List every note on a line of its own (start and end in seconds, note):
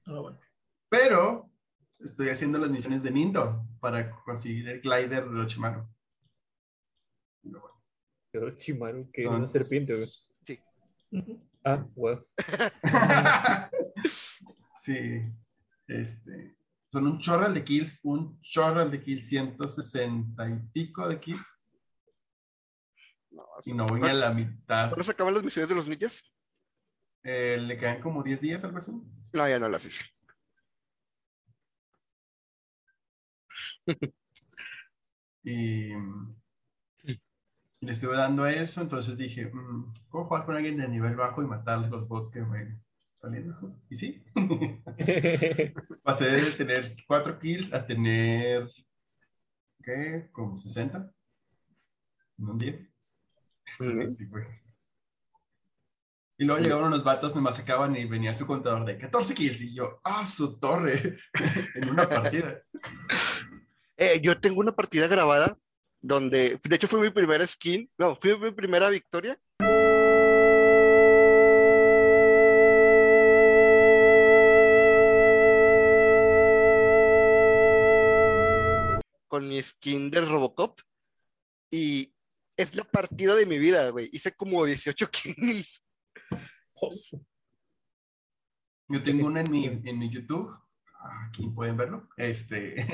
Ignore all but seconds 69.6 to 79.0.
69.60 79.01 A3
69.60 79.01 C#4
69.60 79.01 A4
69.60 79.01 E5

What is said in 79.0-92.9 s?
con mi skin de Robocop y es la partida de mi vida, güey. Hice como 18 kills. Yo tengo una en mi, en mi YouTube. Aquí pueden verlo. Este,